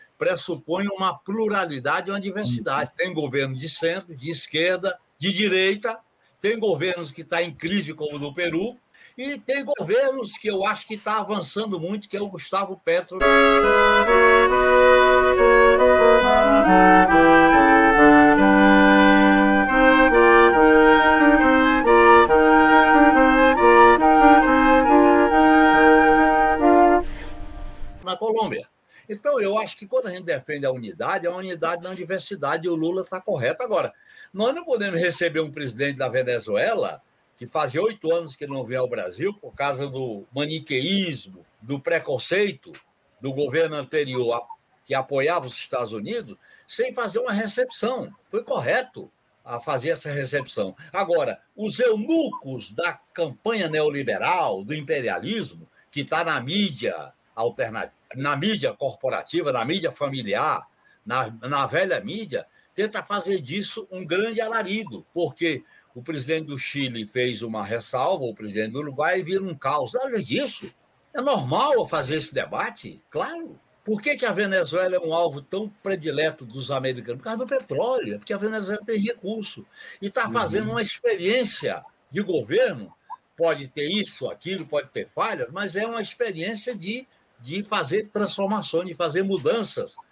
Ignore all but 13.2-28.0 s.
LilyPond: <<
  \new Staff \with { instrumentName = "flute" } { \time 4/4 \tempo 4 = 139 e''2. dis''4~ | dis''4 cis''4 dis''4 e''4 | fis''4 g''2 fis''4 | g''1~ |
g''2.~ g''8 gis''8 | ais''4 g''2~ g''8 gis''8 | ais''4 g''4 gis''2 | g''2. f''4 | }
  \new Staff \with { instrumentName = "oboe" } { \time 4/4 cis''4 b'4 cis''4 b'4~ | b'4 cis''4 b'2 | a'4 g'4 a'2 | b'2. c''4 |
d''4 ais'2 c''4 | d''4 ais'2 c''4 | d''4 ais'4 c''4 ais'4~ | ais'1 | }
  \new Staff \with { instrumentName = "clarinet" } { \time 4/4 gis'2 fis'2~ | fis'2. b8 cis'8 | dis'4 e'2 d'4~ | d'2. dis'4 |
f'4 dis'2. | f'4 dis'2. | f'4 dis'2 f'4 | dis'2. f'4 | }
  \new Staff \with { instrumentName = "bassoon" } { \time 4/4 cis'4 gis4 ais4 b4~ | b4 ais4 b8 ais8 gis4 | fis4 e4 cis4 d4 | g2. c'4 |
ais4 dis4 dis'8 d'8 c'4 | ais4 dis4 dis'8 d'8 c'4 | ais4 dis'8 d'8 c'4 d'4 | dis'4 dis4 dis'4 d'4 | }
>>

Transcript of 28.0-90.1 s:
na Colômbia. Então, eu acho que quando a gente defende a unidade, é a unidade na diversidade, e o Lula está correto. Agora, nós não podemos receber um presidente da Venezuela que fazia oito anos que não veio ao Brasil por causa do maniqueísmo, do preconceito do governo anterior que apoiava os Estados Unidos, sem fazer uma recepção. Foi correto a fazer essa recepção. Agora, os eunucos da campanha neoliberal, do imperialismo, que está na mídia alternativa, na mídia corporativa, na mídia familiar, na, na velha mídia, tenta fazer disso um grande alarido, porque o presidente do Chile fez uma ressalva, o presidente do Uruguai vira um caos. Nada disso. É normal fazer esse debate? Claro. Por que, que a Venezuela é um alvo tão predileto dos americanos? Por causa do petróleo, porque a Venezuela tem recurso e está fazendo uhum. uma experiência de governo. Pode ter isso, aquilo, pode ter falhas, mas é uma experiência de, de fazer transformações, de fazer mudanças